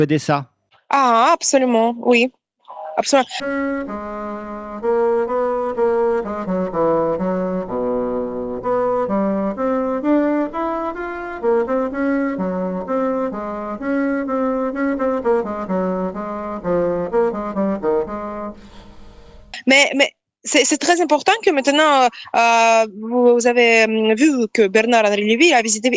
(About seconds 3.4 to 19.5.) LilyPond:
\new Staff \with { instrumentName = "bassoon" } { \time 4/4 \tempo 4 = 127 cis'4 gis2 ais4 | b4 ais4 gis8 fis8 e4 | fis4 b,2 b4 | g4 c'4 d'4 e'4 |
f'4 ais8 c'8 cis'4 fis4 | c'4 gis4 cis'4 c'4 | cis'8 c'8 ais8 gis8 fis4 gis4 | f4 ais8 gis8 g8 dis8 gis4 | }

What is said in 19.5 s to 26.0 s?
Mais, mais c'est très important que maintenant, euh, vous avez hum, vu que Bernard-Henri Lévy a visité